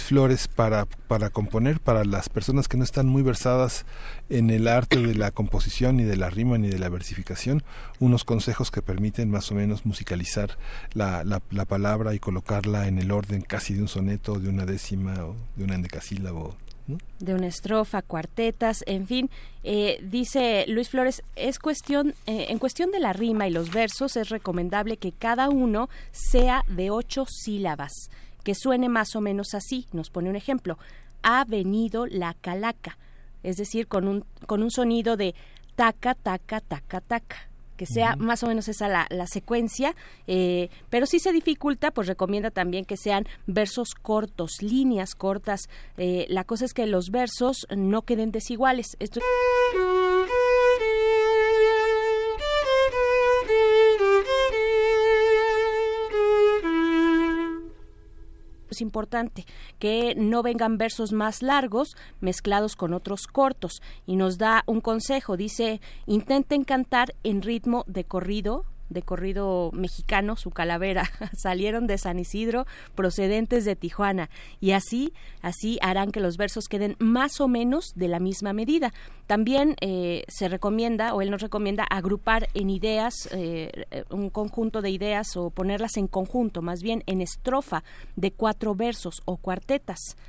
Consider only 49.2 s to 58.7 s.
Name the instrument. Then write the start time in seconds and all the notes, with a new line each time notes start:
violin
49.20 B4
49.73 F#4
50.28 B4
50.79 A4
52.39 D5
52.64 C5
52.91 B4
53.47 A4
53.98 G4
54.25 C5
54.51 A4
56.11 G#4
56.63 E4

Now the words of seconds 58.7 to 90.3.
es importante, que no vengan versos más largos mezclados con otros cortos. Y nos da un consejo, dice, intenten cantar en ritmo de corrido de corrido mexicano, su calavera, salieron de San Isidro procedentes de Tijuana y así, así harán que los versos queden más o menos de la misma medida. También eh, se recomienda, o él nos recomienda, agrupar en ideas, eh, un conjunto de ideas o ponerlas en conjunto, más bien en estrofa de cuatro versos o cuartetas.